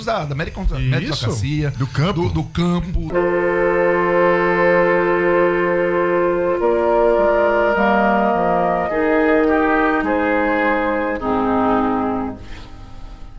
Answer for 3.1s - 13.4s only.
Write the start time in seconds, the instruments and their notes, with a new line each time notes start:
3.10 bassoon F3, clarinet F4, oboe A4, flute C5
6.60 bassoon A#3, oboe A#4, flute D5
7.17 bassoon G#3
7.73 bassoon G3, clarinet A#3, flute D#5
8.34 bassoon F3
8.89 bassoon D#3, clarinet D#4, oboe G#4
9.47 oboe G4
10.02 bassoon G#3, oboe G#4, flute C5
11.19 bassoon G#2, clarinet C4, oboe D#4, flute G#4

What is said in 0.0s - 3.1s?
da, da meritocracia, Do campo. do, do campo,